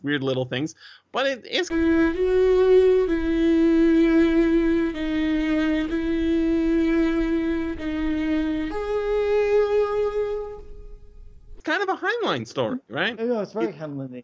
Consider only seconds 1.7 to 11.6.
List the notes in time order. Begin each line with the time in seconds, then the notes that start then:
1.70 E4
2.14 F#4
3.07 E4
4.94 D#4
5.89 E4
7.77 D#4
8.70 G#4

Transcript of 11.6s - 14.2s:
kind of a Heinlein story, right? no, it's very It- Heinlein.